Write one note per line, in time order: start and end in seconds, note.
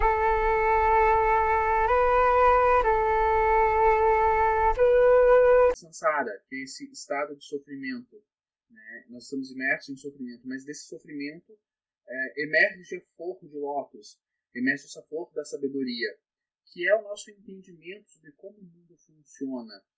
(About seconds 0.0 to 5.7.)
0.00 1.87 A4
1.87 2.83 B4
2.83 4.74 A4
4.77 5.72 B4